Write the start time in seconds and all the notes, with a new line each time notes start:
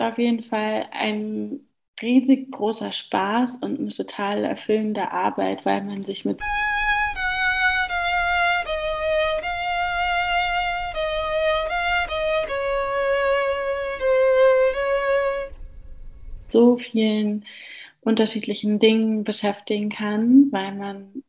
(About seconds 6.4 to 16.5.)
6.40 G#5
7.15 F#5
7.88 F5
8.65 D#5
9.42 F5
10.94 D#5
11.69 F5
12.08 D#5
12.48 C#5
13.99 C5
14.73 C#5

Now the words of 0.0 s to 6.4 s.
auf jeden Fall ein riesig großer Spaß und eine total erfüllende Arbeit, weil man sich mit